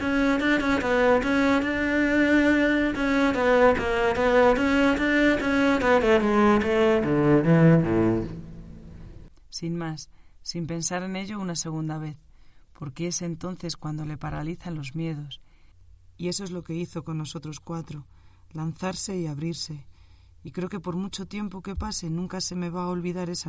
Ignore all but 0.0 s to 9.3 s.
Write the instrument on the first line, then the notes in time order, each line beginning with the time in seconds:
cello
0.00 C#4
0.40 D4
0.60 C#4
0.81 B3
1.22 C#4
1.62 D4
2.95 C#4
3.34 B3
3.78 A#3
4.15 B3
4.56 C#4
4.97 D4
5.40 C#4
5.81 B3
6.01 A3
6.20 G#3
6.62 A3
7.04 D3
7.44 E3
7.83 A2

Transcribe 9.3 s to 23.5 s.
sin más, sin pensar en ello una segunda vez, porque es entonces cuando le paralizan los miedos. Y eso es lo que hizo con nosotros cuatro, lanzarse y abrirse. Y creo que por mucho tiempo que pase nunca se me va a olvidar esa